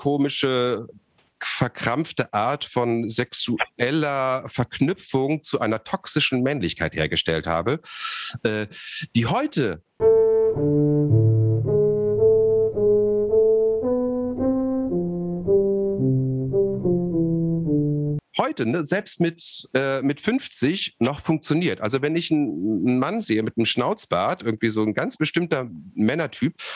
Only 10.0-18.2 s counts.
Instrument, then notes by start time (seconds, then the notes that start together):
tuba
10.00 A3
10.55 D3
11.08 A2
11.66 G#3
12.17 A3
12.74 G#3
13.29 A3
13.82 B3
14.39 C4
14.89 F3
15.46 G3
15.98 C3
16.51 G3
16.83 F3
17.11 E3
17.65 D3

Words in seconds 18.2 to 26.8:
heute, ne, selbst mit, äh, mit 50 noch funktioniert. Also wenn ich einen Mann sehe mit einem Schnauzbart, irgendwie so ein ganz bestimmter Männertyp,